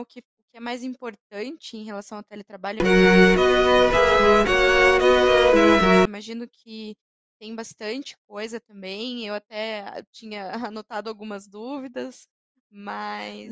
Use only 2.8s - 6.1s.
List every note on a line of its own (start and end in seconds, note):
2.80 3.34 F#3
2.80 3.91 F#4
2.80 3.36 A#4
2.80 3.36 F#5
3.35 3.89 B3
3.35 4.44 B4
3.35 3.90 D#5
3.92 4.18 A#3
3.92 4.43 G#4
3.92 4.45 E5
4.18 4.45 G#3
4.43 5.00 A#3
4.43 5.51 F#4
4.43 4.99 C#5
4.43 4.99 F#5
4.99 5.27 B3
4.99 5.80 B4
4.99 5.53 D#5
5.27 5.52 A#3
5.51 5.79 G#3
5.51 5.78 E4
5.51 6.05 E5
5.80 6.05 F#3
5.80 6.05 F#4
5.80 6.05 A#4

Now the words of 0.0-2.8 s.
o, que, o que é mais importante em relação ao teletrabalho,